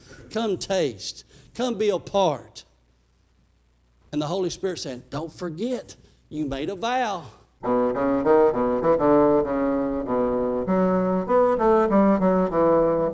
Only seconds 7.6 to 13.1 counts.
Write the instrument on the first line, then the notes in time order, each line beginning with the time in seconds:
bassoon
7.63 B2
7.94 C#3
8.24 D#3
8.52 B2
8.81 E3
8.98 D3
9.43 C#3
10.05 B2
10.66 F#3
11.26 B3
11.58 A3
11.89 G3
12.19 F#3
12.50 E3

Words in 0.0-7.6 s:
Come taste. Come be a part." And the Holy Spirit saying, "Don't forget, you made a vow."